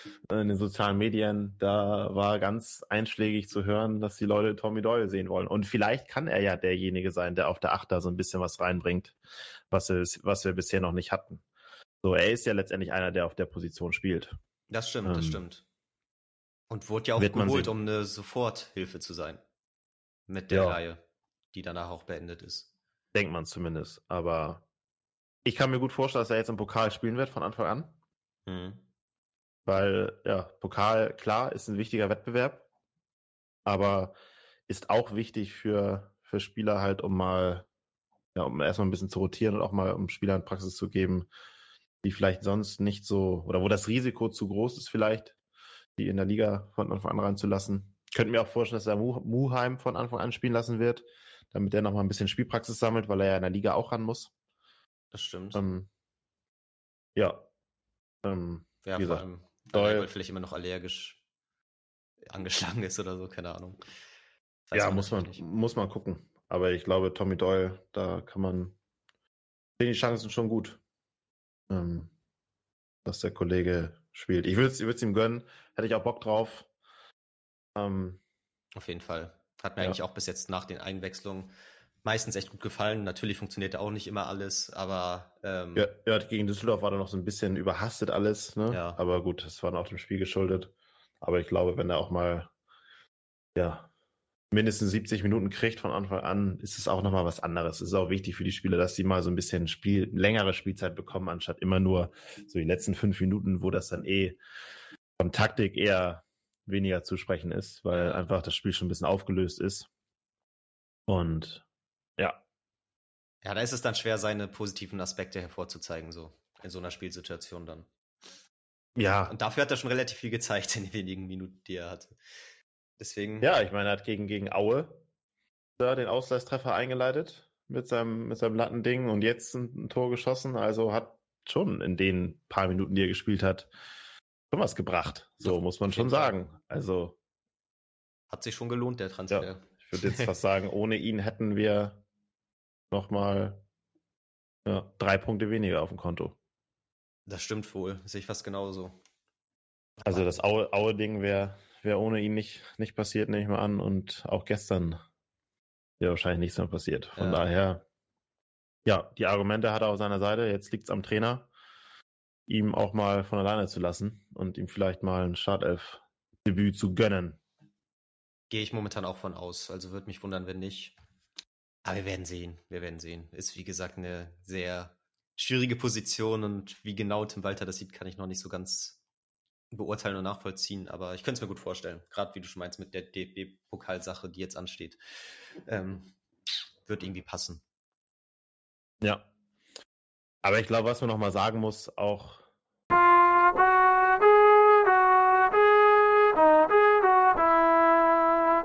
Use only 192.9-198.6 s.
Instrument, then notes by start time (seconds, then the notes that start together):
trombone
192.90 F4
193.57 F#4
194.20 G#4
194.85 F#4
195.52 G#4
196.35 D#4
196.69 G#4
197.02 F#4
197.37 E4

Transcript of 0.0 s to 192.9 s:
in den sozialen Medien. Da war ganz einschlägig zu hören, dass die Leute Tommy Doyle sehen wollen. Und vielleicht kann er ja derjenige sein, der auf der Achter so ein bisschen was reinbringt, was, es, was wir bisher noch nicht hatten. So, er ist ja letztendlich einer, der auf der Position spielt. Das stimmt, ähm, das stimmt. Und wurde ja auch geholt, um eine Soforthilfe zu sein. Mit der ja. Reihe, die danach auch beendet ist. Denkt man zumindest. Aber ich kann mir gut vorstellen, dass er jetzt im Pokal spielen wird von Anfang an. Mhm. Weil, ja, Pokal, klar, ist ein wichtiger Wettbewerb. Aber ist auch wichtig für, für Spieler halt, um mal, ja, um erstmal ein bisschen zu rotieren und auch mal um Spielern Praxis zu geben, die vielleicht sonst nicht so, oder wo das Risiko zu groß ist vielleicht, die in der Liga von Anfang an reinzulassen. Könnte mir auch vorstellen, dass er Muheim von Anfang an spielen lassen wird, damit er nochmal ein bisschen Spielpraxis sammelt, weil er ja in der Liga auch ran muss. Das stimmt. Ähm, ja. Ähm, ja, wie gesagt, allem, weil er vielleicht immer noch allergisch angeschlagen ist oder so, keine Ahnung. Weiß ja, muss man, nicht. muss man gucken. Aber ich glaube, Tommy Doyle, da kann man, sehen die Chancen schon gut, ähm, dass der Kollege spielt. Ich würde es ihm gönnen, hätte ich auch Bock drauf. Ähm, Auf jeden Fall. Hat mir ja. eigentlich auch bis jetzt nach den Einwechslungen meistens echt gut gefallen. Natürlich funktioniert auch nicht immer alles, aber ähm, ja, ja, gegen Düsseldorf war da noch so ein bisschen überhastet alles, ne? Ja. Aber gut, das war auch dem Spiel geschuldet. Aber ich glaube, wenn er auch mal ja mindestens 70 Minuten kriegt von Anfang an, ist es auch nochmal was anderes. Es ist auch wichtig für die Spieler, dass sie mal so ein bisschen Spiel, längere Spielzeit bekommen, anstatt immer nur so die letzten fünf Minuten, wo das dann eh von Taktik eher weniger zu sprechen ist, weil einfach das Spiel schon ein bisschen aufgelöst ist. Und ja. Ja, da ist es dann schwer, seine positiven Aspekte hervorzuzeigen, so in so einer Spielsituation dann. Ja. Und dafür hat er schon relativ viel gezeigt in den wenigen Minuten, die er hatte. Deswegen. Ja, ich meine, er hat gegen, gegen Aue da den Ausgleichstreffer eingeleitet mit seinem, mit seinem Lattending und jetzt ein, ein, Tor geschossen. Also hat schon in den paar Minuten, die er gespielt hat, schon was gebracht. So Doch, muss man schon sagen. Also. Hat sich schon gelohnt, der Transfer. Ja, ich würde jetzt fast sagen, ohne ihn hätten wir nochmal ja, drei Punkte weniger auf dem Konto. Das stimmt wohl. Sehe ich fast genauso. Also das Aue-Ding wäre wäre ohne ihn nicht, nicht passiert, nehme ich mal an. Und auch gestern wäre wahrscheinlich nichts mehr passiert. Von ja. daher, ja, die Argumente hat er auf seiner Seite. Jetzt liegt es am Trainer, ihm auch mal von alleine zu lassen und ihm vielleicht mal ein Startelf-Debüt zu gönnen. Gehe ich momentan auch von aus. Also würde mich wundern, wenn nicht. Aber wir werden sehen. Wir werden sehen. Ist wie gesagt eine sehr schwierige Position und wie genau Tim Walter das sieht, kann ich noch nicht so ganz beurteilen und nachvollziehen. Aber ich könnte es mir gut vorstellen. Gerade wie du schon meinst mit der DFB-Pokalsache, die jetzt ansteht. Ähm, wird irgendwie passen. Ja. Aber ich glaube, was man nochmal sagen muss, auch